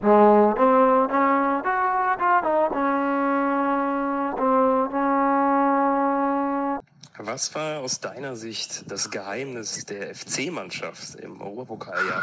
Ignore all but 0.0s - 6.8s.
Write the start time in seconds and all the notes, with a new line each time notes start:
0.02 G#3
0.56 C4
1.09 C#4
1.64 F#4
2.19 F4
2.43 D#4
2.73 C#4
4.38 C4
4.90 C#4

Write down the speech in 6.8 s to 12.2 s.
was war aus deiner Sicht das Geheimnis der FC-Mannschaft im Europapokaljahr?